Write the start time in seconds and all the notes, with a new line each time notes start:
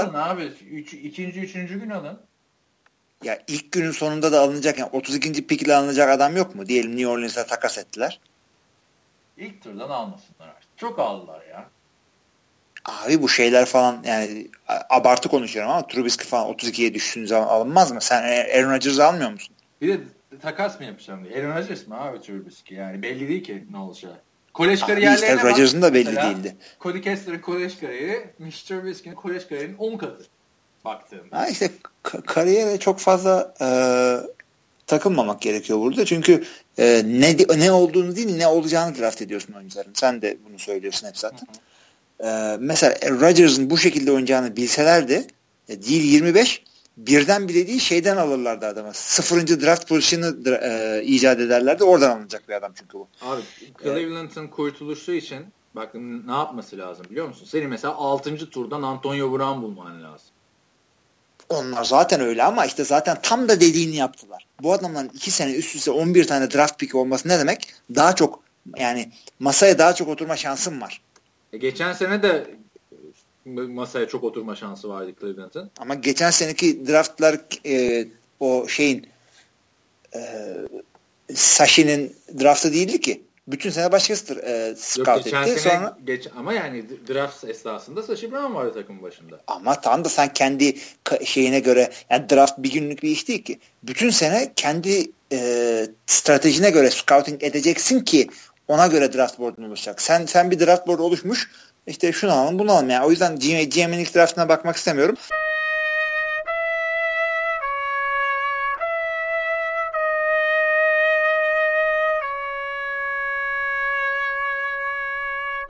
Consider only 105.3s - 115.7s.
105.30 D#5
106.46 E5
107.61 C#5
108.79 E5
109.92 D#5
112.21 C#5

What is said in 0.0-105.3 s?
Alın abi. Üç, ikinci, üçüncü gün alın. Ya ilk günün sonunda da alınacak yani 32. pick ile alınacak adam yok mu? Diyelim New Orleans'a takas ettiler. İlk turdan almasınlar artık. Çok aldılar ya. Abi bu şeyler falan yani abartı konuşuyorum ama Trubisky falan 32'ye düştüğün zaman alınmaz mı? Sen Aaron Rodgers'ı almıyor musun? Bir de takas mı yapacağım diye. Aaron Rodgers mı abi Trubisky? Yani belli değil ki ne olacak. Kolej kariyerlerine işte Rodgers'ın da belli mesela, değildi. Cody Kessler'ın kolej kariyeri, Mitch Trubisky'nin kolej kariyerinin 10 katı baktığımda. Ha işte kariyere çok fazla e, takılmamak gerekiyor burada. Çünkü e, ne ne olduğunu değil ne olacağını draft ediyorsun oyuncuların. Sen de bunu söylüyorsun hep zaten. Hı hı. E, mesela Rodgers'ın bu şekilde oynayacağını bilselerdi e, değil 25 birden bile değil şeyden alırlardı adamı. Sıfırıncı draft pozisyonu e, icat ederlerdi. Oradan alınacak bir adam çünkü bu. Abi Cleveland'ın kurtuluşu için bak ne yapması lazım biliyor musun? Senin mesela 6. turdan Antonio Brown bulman lazım. Onlar zaten öyle ama işte zaten tam da dediğini yaptılar. Bu adamların 2 sene üst üste 11 tane draft pick olması ne demek? Daha çok yani masaya daha çok oturma şansım var. E geçen sene de masaya çok oturma şansı vardı Cleveland'ın. Ama geçen seneki draftlar e, o şeyin e, Sashi'nin draftı değildi ki. Bütün sene başkasıdır e, scout Yok, geçen etti. Sene, Sonra... geç, ama yani draft esnasında Sashi Brown vardı takım başında. Ama tam da sen kendi şeyine göre yani draft bir günlük bir iş değil ki. Bütün sene kendi e, stratejine göre scouting edeceksin ki ona göre draft board'un oluşacak. Sen sen bir draft board oluşmuş işte şunu alalım bunu alalım. Yani o yüzden GM'in ilk draftına bakmak istemiyorum.